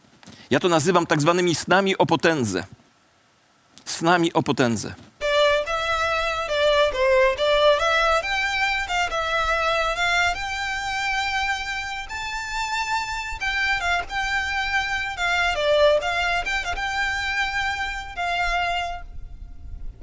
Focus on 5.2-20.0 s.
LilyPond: \new Staff \with { instrumentName = "violin" } { \time 4/4 \tempo 4 = 139 d''4 e''2 d''4 | c''4 d''4 e''4 g''4~ | g''8 f''8 e''2 f''4 | g''1 |
a''2. g''4 | f''8 g''2~ g''8 f''4 | d''4 f''4 g''8 f''16 g''4~ g''16~ | g''2 f''2 | }